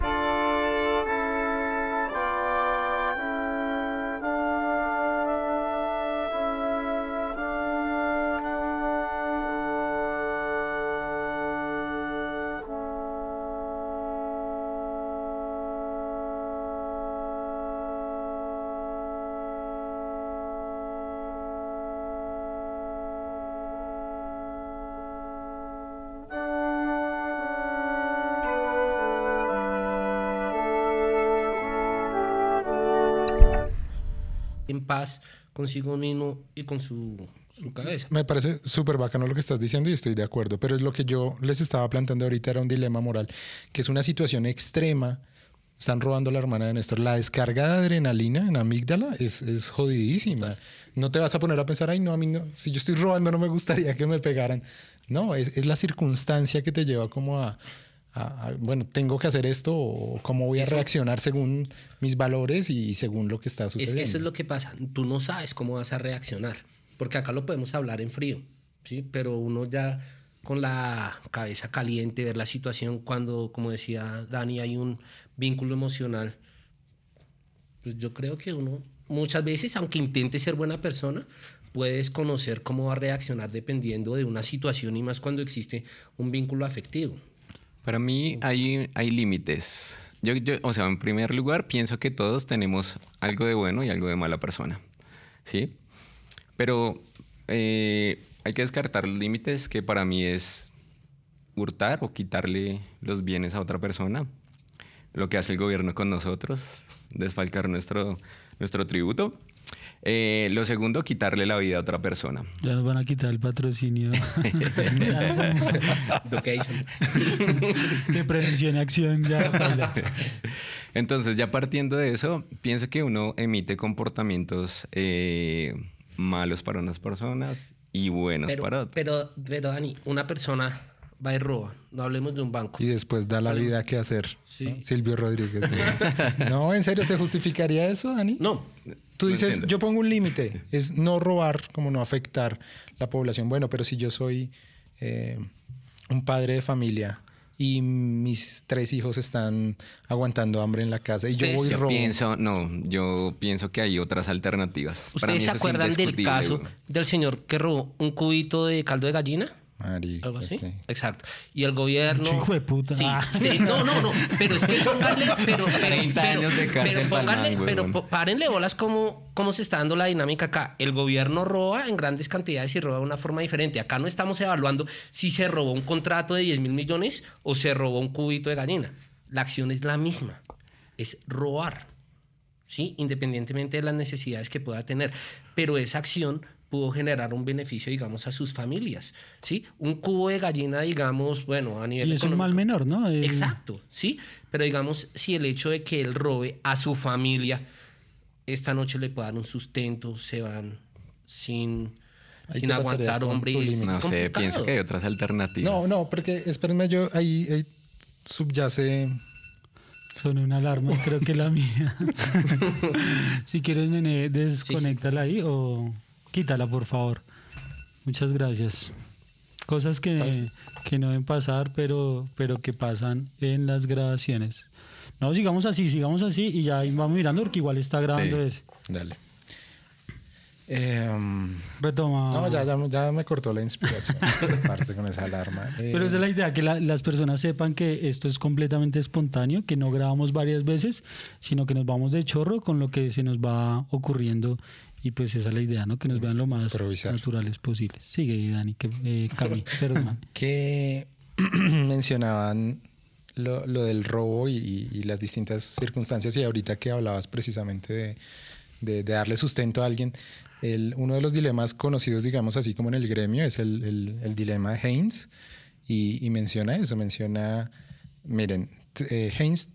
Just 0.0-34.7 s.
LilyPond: <<
  \new Staff \with { instrumentName = "clarinet" } { \time 4/4 \tempo 4 = 57 d''4 a''4 g''2 | f''4 e''2 f''4 | fis''1 | e''1~ |
e''1~ | e''1~ | e''4 fis''2. | e''2. d''4 | }
  \new Staff \with { instrumentName = "flute" } { \time 4/4 a'2 d''4 a'4~ | a'1~ | a'1~ | a'1~ |
a'1~ | a'1~ | a'2. b'4~ | b'4 a'4. g'8 fis'4 | }
  \new Staff \with { instrumentName = "trombone" } { \time 4/4 f'4 e'4 f'4 e'4 | d'2 e'4 d'4~ | d'1 | cis'1~ |
cis'1~ | cis'1~ | cis'4 d'2.~ | d'2 cis'4 a4 | }
  \new Staff \with { instrumentName = "bassoon" } { \time 4/4 d'4 cis'4 b4 cis'4 | d'2 cis'4 d'4~ | d'4 d2. | a1~ |
a1~ | a1~ | a4 d'4 cis'4 b8 a8 | g4 a4 a,4 d4 | }
>>